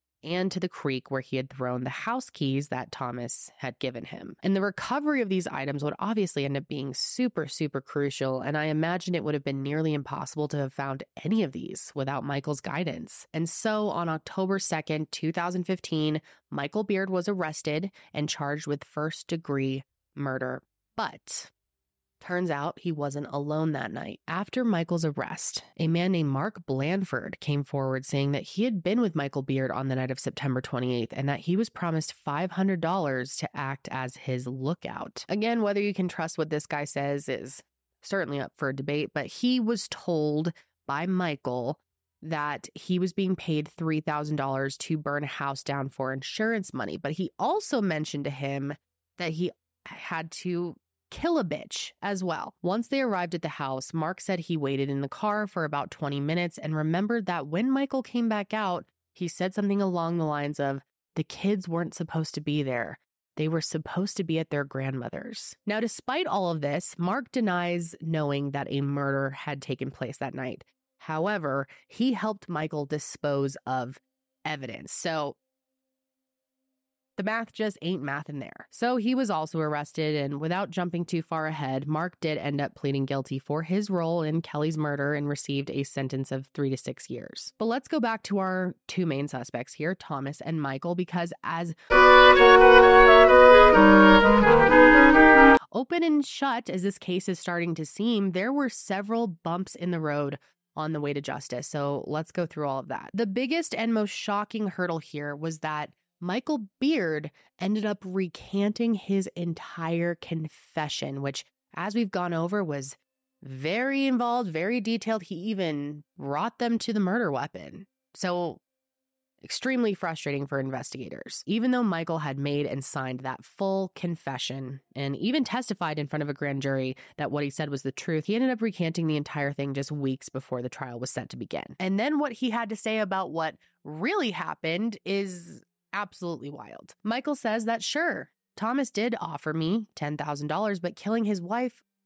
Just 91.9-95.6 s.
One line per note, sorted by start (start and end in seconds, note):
91.90 92.37 B3
91.90 93.50 F#4
91.90 92.35 B4
91.90 92.35 D5
92.35 93.28 A#3
92.35 92.58 C#5
92.35 93.07 F#5
92.60 92.82 B4
92.82 93.27 C#5
93.07 93.28 E5
93.27 93.74 B3
93.27 93.72 B4
93.27 93.75 D#5
93.50 93.72 G#4
93.72 94.20 G3
93.72 94.19 D#4
93.72 94.41 A#4
93.72 94.21 C#5
94.20 94.42 G#3
94.20 94.45 G#3
94.20 95.13 B4
94.41 94.65 D#3
94.41 94.67 A#3
94.41 94.53 G#4
94.58 94.70 G4
94.67 94.90 B3
94.67 95.33 D#4
94.67 95.13 G#4
94.92 95.12 C#4
95.12 95.57 D#4
95.12 95.57 G4
95.12 95.57 A#4
95.33 95.56 C#4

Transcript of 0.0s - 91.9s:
and to the creek where he had thrown the house keys that Thomas had given him. And the recovery of these items would obviously end up being super, super crucial. And I imagine it would have been nearly impossible to have found any of these without Michael's guidance. And so on October 2nd, 2015, Michael Beard was arrested and charged with first degree murder. But Turns out he wasn't alone that night. After Michael's arrest, a man named Mark Blandford came forward saying that he had been with Michael Beard on the night of September 28th and that he was promised $500 to act as his lookout. Again, whether you can trust what this guy says is certainly up for debate, but he was told by Michael that he was being paid $3,000 to burn a house down for insurance money. But he also mentioned to him that he had to kill a bitch as well. Once they arrived at the house, Mark said he waited in the car for about 20 minutes and remembered that when Michael came back out, he said something along the lines of, The kids weren't supposed to be there. They were supposed to be at their grandmother's. Now, despite all of this, Mark denies knowing that a murder had taken place that night. However, he helped Michael dispose of evidence. So the math just ain't math in there. So he was also arrested, and without jumping too far ahead, Mark did end up pleading guilty for his role in Kelley's murder and received a sentence of three to six years. But let's go back to our two main suspects here, Thomas and Michael, because as